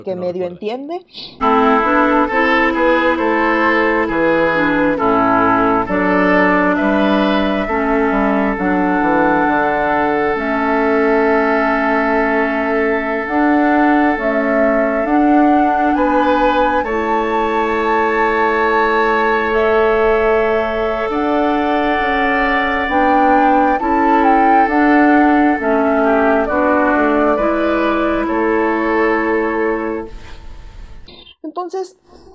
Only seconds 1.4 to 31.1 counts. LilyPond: <<
  \new Staff \with { instrumentName = "flute" } { \time 4/4 \tempo 4 = 67 a'4. b'8 c''4 b'4 | a'4 d''4 e''2 | fis''2 e''2~ | e''4~ e''16 fis''4 e''4 fis''8.~ |
fis''16 gis''4 a''2~ a''8.~ | a''16 e''4.~ e''16 fis''2 | g''4 a''8 g''8 fis''4 e''4 | d''2 cis''2 | }
  \new Staff \with { instrumentName = "oboe" } { \time 4/4 e'4 a'8 gis'8 a'4 gis'4 | e'4 a'4 b'4 a'4~ | a'1~ | a'1~ |
a'16 b'4 cis''2~ cis''8.~ | cis''2 d''2~ | d''4 a'2~ a'8 g'8 | fis'4 b'4 a'2 | }
  \new Staff \with { instrumentName = "clarinet" } { \time 4/4 c'8 d'8 e'2~ e'8 d'8 | cis'4 d'2 cis'4 | d'2 cis'2~ | cis'4~ cis'16 d'4 a4 d'8.~ |
d'4~ d'16 e'2~ e'8.~ | e'16 a'2.~ a'8. | d'4 e'4 d'4 cis'4 | d'4 e'2. | }
  \new Staff \with { instrumentName = "bassoon" } { \time 4/4 a8 b8 c'8 b8 a4 e4 | a,4 fis4 g4 a8 g8 | fis8 e8 d4 a2~ | a4~ a16 d'4 cis'4 d'8.~ |
d'16 b4 a2~ a8.~ | a2 d'4 cis'4 | b4 cis'4 d'4 a4 | b8 a8 gis4 a2 | }
>>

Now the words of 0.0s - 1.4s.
que, medio entiende.